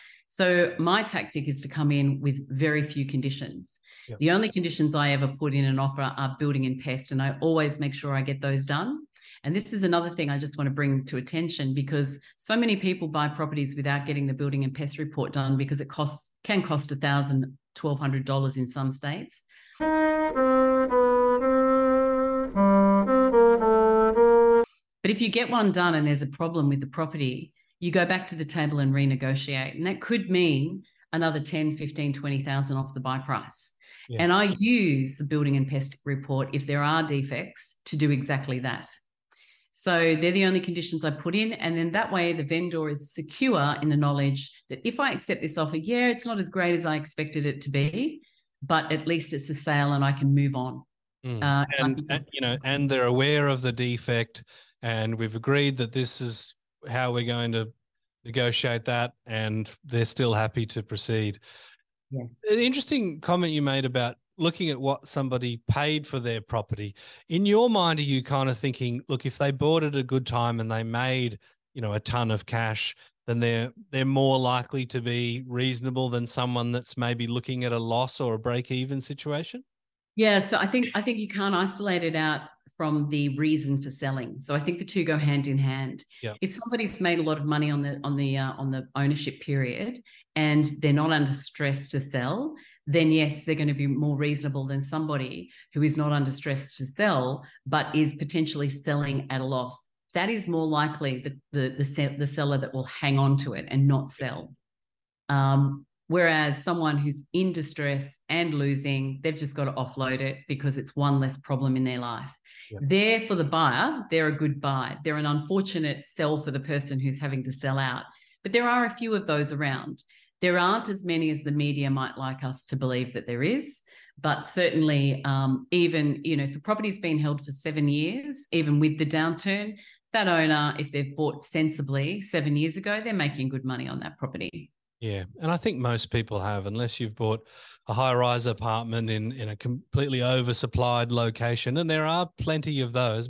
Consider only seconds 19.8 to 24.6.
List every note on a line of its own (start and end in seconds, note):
19.80 20.33 D#4
20.34 20.88 C4
20.88 21.39 B3
21.39 22.47 C4
22.54 23.05 G3
23.05 23.31 C4
23.31 23.58 A#3
23.59 24.13 A3
24.14 24.64 A#3